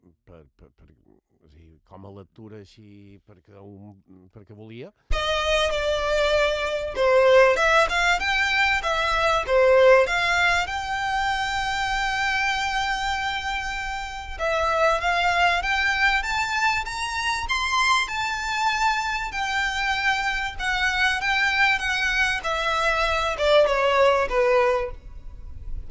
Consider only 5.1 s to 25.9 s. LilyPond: \new Staff \with { instrumentName = "violin" } { \time 4/4 \tempo 4 = 97 dis''4 d''2 c''4 | e''8 f''8 g''4 e''4 c''4 | f''4 g''2.~ | g''2. e''4 |
f''4 g''4 a''4 ais''4 | c'''4 a''2 g''4~ | g''4 fis''4 g''4 fis''4 | e''4. d''8 cis''4 b'4 | }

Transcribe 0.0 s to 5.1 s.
per, per, per, o sigui, com a lectura així perquè, un, perquè volia,